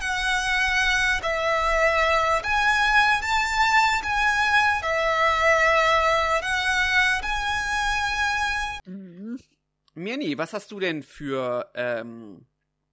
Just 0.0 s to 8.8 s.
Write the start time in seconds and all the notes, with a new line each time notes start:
0.00 F#5
1.22 E5
2.43 G#5
3.21 A5
4.03 G#5
4.82 E5
6.41 F#5
7.22 G#5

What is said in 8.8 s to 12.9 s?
Mhm. Mirni, was hast du denn für ähm,